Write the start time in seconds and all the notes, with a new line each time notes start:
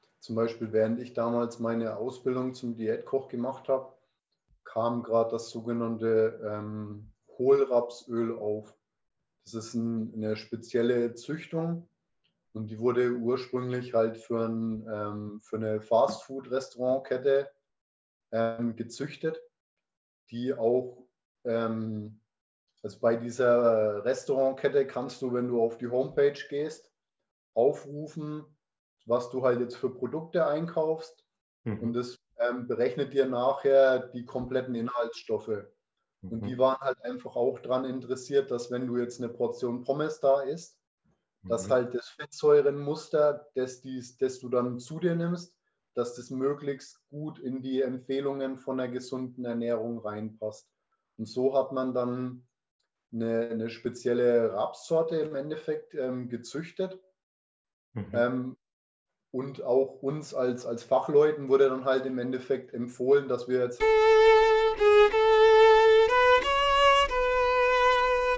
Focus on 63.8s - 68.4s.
63.80 A4
64.78 G#4
65.11 A4
66.08 B4
66.43 C#5
67.08 B4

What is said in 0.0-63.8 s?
Zum Beispiel, während ich damals meine Ausbildung zum Diätkoch gemacht habe, kam gerade das sogenannte ähm, Hohlrapsöl auf. Das ist ein, eine spezielle Züchtung und die wurde ursprünglich halt für, ein, ähm, für eine Fastfood-Restaurantkette ähm, gezüchtet, die auch, ähm, also bei dieser Restaurantkette kannst du, wenn du auf die Homepage gehst, aufrufen, was du halt jetzt für Produkte einkaufst mhm. und das ähm, berechnet dir nachher die kompletten Inhaltsstoffe. Und mhm. die waren halt einfach auch daran interessiert, dass wenn du jetzt eine Portion Pommes da isst, mhm. dass halt das Fettsäurenmuster, das, dies, das du dann zu dir nimmst, dass das möglichst gut in die Empfehlungen von einer gesunden Ernährung reinpasst. Und so hat man dann eine, eine spezielle Rapssorte im Endeffekt ähm, gezüchtet. Mhm. Ähm, und auch uns als, als Fachleuten wurde dann halt im Endeffekt empfohlen, dass wir jetzt